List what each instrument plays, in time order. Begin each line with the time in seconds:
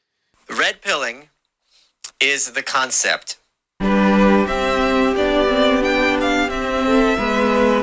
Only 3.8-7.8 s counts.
3.80 cello G3, viola D4, violin G4 B4
4.47 viola C4, cello C4, violin E5
5.16 cello B3, viola D4, violin D5
5.47 viola C4
5.81 viola D4, violin G5
6.20 violin F5
6.48 cello C4, viola C4, violin E5
6.85 violin A4
7.17 cello G#3, viola B3, violin B4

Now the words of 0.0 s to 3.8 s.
Red pilling is the concept